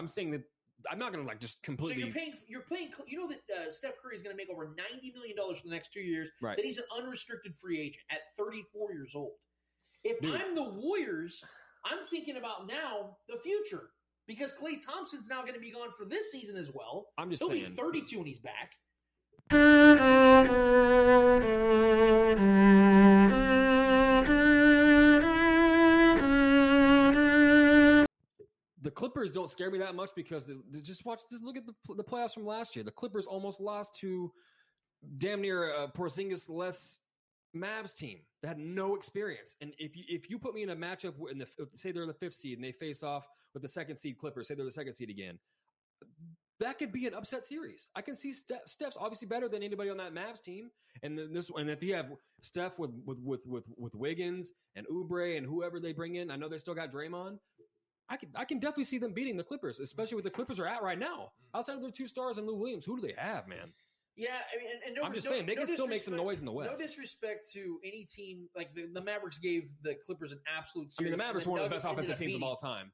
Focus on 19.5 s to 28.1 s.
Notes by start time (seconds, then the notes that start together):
19.51 D4
19.98 C4
20.46 B3
21.41 A3
22.36 G3
23.30 C4
24.26 D4
25.21 E4
26.19 C#4
27.13 D4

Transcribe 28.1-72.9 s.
the Clippers don't scare me that much because they, they just watch. Just look at the the playoffs from last year. The Clippers almost lost to damn near a Porzingis less Mavs team that had no experience. And if you if you put me in a matchup in the say they're the fifth seed and they face off with the second seed Clippers, say they're the second seed again. That could be an upset series. I can see Steph, Steph's obviously better than anybody on that Mavs team, and then this and if you have Steph with with with with, with Wiggins and Oubre and whoever they bring in, I know they still got Draymond. I can I can definitely see them beating the Clippers, especially with the Clippers are at right now. Outside of their two stars and Lou Williams, who do they have, man? Yeah, I mean, and, and no, I'm just no- saying, they no can still make some noise in the West. No disrespect to any team, like the, the Mavericks gave the Clippers an absolute. I mean, the Mavericks are one of the best offensive teams of all time.